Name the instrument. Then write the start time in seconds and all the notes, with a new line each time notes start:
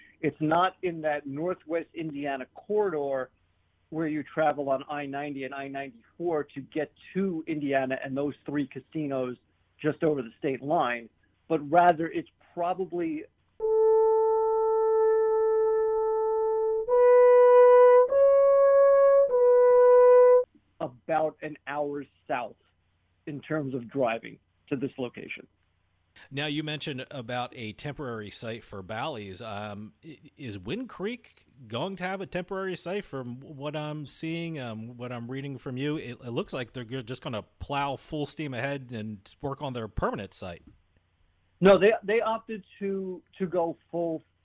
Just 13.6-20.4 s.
horn
13.60 A4
16.87 B4
18.08 C#5
19.29 B4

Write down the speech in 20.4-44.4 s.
about an hour south in terms of driving to this location. Now you mentioned about a temporary site for Bally's. Um, is Wind Creek going to have a temporary site? From what I'm seeing, um, what I'm reading from you, it, it looks like they're just going to plow full steam ahead and work on their permanent site. No, they they opted to to go full